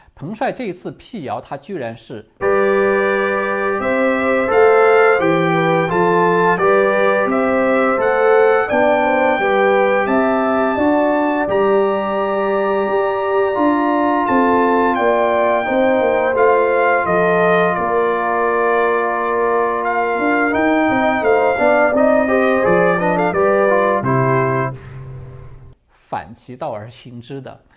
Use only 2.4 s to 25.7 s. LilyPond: <<
  \new Staff \with { instrumentName = "trumpet" } { \time 4/4 \tempo 4 = 86 d''2 e''4 f''4 | g''4 a''4 d''4 e''4 | fis''4 g''2 a''4~ | a''4 ais''2.~ |
ais''4 a''4 g''2 | f''4 dis''4 d''2~ | d''4 f''4 g''4 f''4 | dis''4 d''8 dis''16 f''16 d''4 c''4 | }
  \new Staff \with { instrumentName = "horn" } { \time 4/4 b'2 c''2~ | c''8 b'8 a'4 b'4 c''4~ | c''4 d''8 c''8 b'4 e''4 | d''1~ |
d''4 a'4 d''4 c''4~ | c''4 a'4 ais'2~ | ais'2~ ais'8 dis''8 c''8 d''8~ | d''8 c''4 b'16 a'16 b'4 g'4 | }
  \new Staff \with { instrumentName = "trombone" } { \time 4/4 g'2. a'4 | g'4 f'4 g'2 | a'4 d'4 g'2 | fis'4 g'2. |
f'2. dis'4 | f'1~ | f'2 dis'4. d'8 | dis'8 g'8 gis'8 d'8 g'8 f'8 e'4 | }
  \new Staff \with { instrumentName = "tuba" } { \time 4/4 g2 c'4 a4 | e4 f4 g4 c'4 | a4 b4 g4 c'4 | d'4 g2 g'4 |
d'4 c'4 ais4 c'8 ais8 | a4 f4 ais2~ | ais4. d'8 dis'8 c'8 a8 b8 | c'4 f4 g4 c4 | }
>>